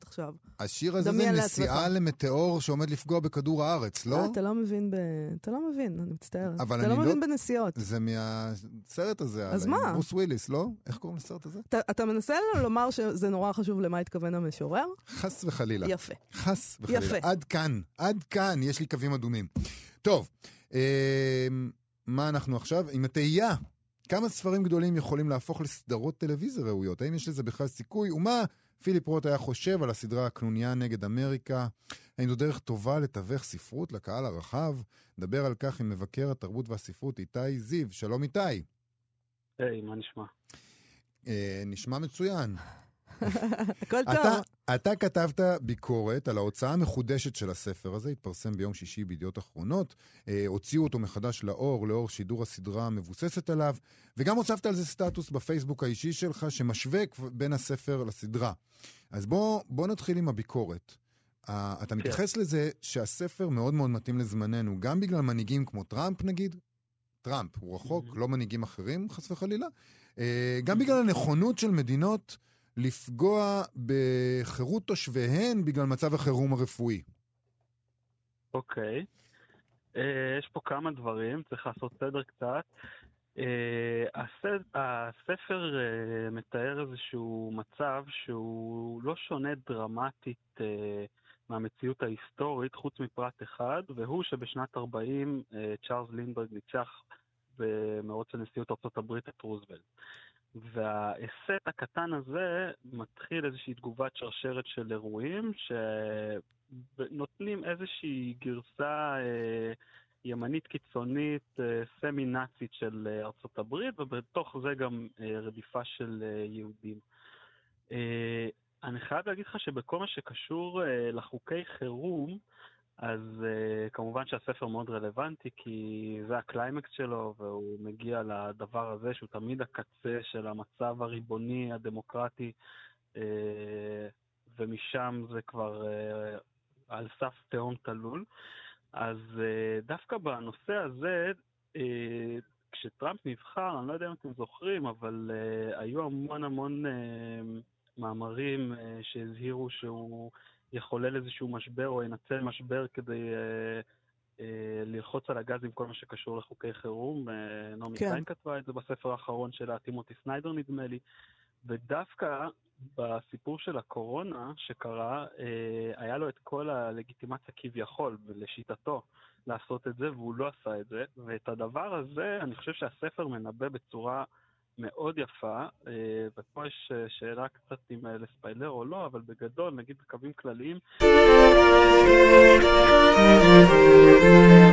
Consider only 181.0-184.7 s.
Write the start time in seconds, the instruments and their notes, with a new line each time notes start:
181.00 cello D4, viola F4, violin A4 D5
181.26 cello C4
181.52 cello A#3, violin A#4
182.05 cello A3, violin C5
182.61 cello A#3, violin A#4 D5
182.89 cello D4
183.13 cello G3, viola D#4, violin D#5
183.40 cello F3, viola F4, violin D5
183.66 cello D#3, viola G4, violin C5
184.20 cello F3, viola F4, violin A4
184.48 viola D#4